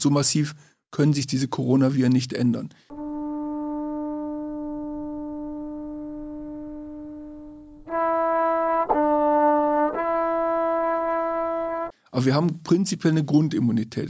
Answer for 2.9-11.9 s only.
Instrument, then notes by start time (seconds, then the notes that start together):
trombone
2.90 D4
7.87 E4
8.93 D4
9.95 E4